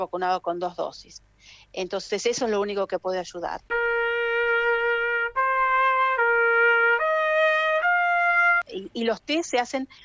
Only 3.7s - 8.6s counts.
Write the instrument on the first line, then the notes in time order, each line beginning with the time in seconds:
trumpet
3.70 A#4
5.35 C5
6.17 A#4
6.98 D#5
7.81 F5